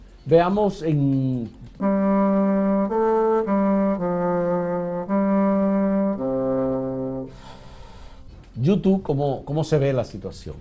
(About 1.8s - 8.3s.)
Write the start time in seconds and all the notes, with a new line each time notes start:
1.80 G3
2.89 A3
3.45 G3
3.97 F3
5.07 G3
6.16 C3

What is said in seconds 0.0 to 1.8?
Veamos en